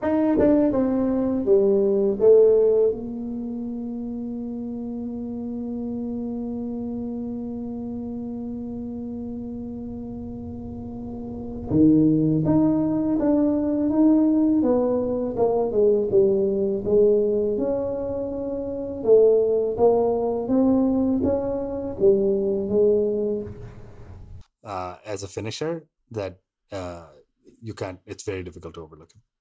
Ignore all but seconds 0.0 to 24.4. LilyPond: \new Staff \with { instrumentName = "tuba" } { \time 4/4 \tempo 4 = 82 dis'8 d'8 c'4 g4 a4 | ais1~ | ais1~ | ais1 |
dis4 dis'4 d'4 dis'4 | b4 ais8 gis8 g4 gis4 | cis'2 a4 ais4 | c'4 cis'4 g4 gis4 | }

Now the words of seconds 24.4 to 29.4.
uh, as a finisher that uh, you can't. It's very difficult to overlook him.